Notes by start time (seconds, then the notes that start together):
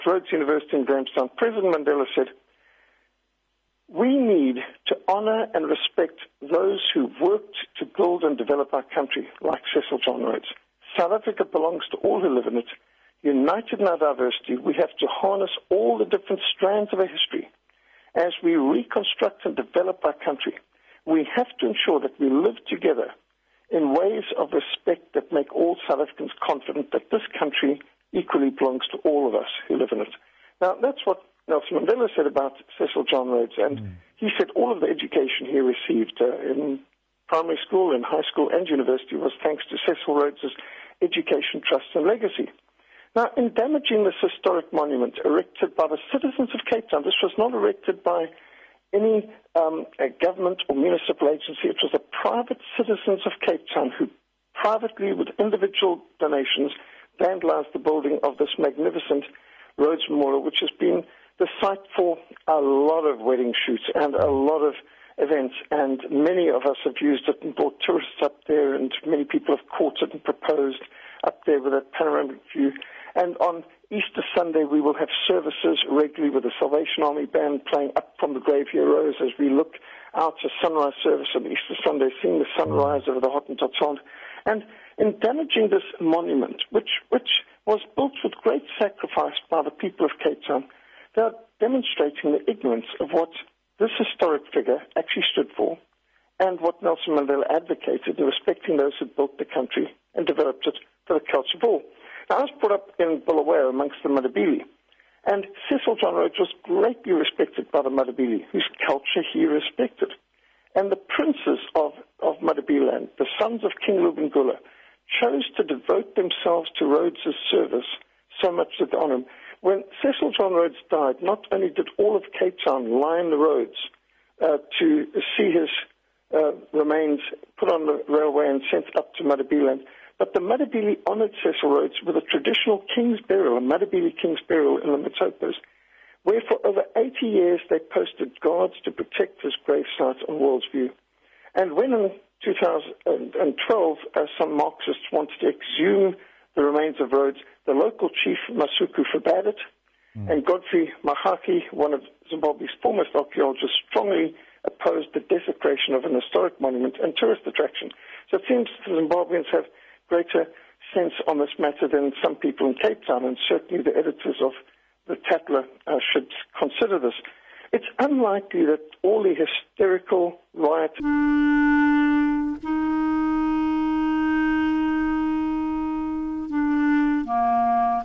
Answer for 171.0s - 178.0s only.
171.00 D4
172.63 D#4
176.49 D4
177.24 A#3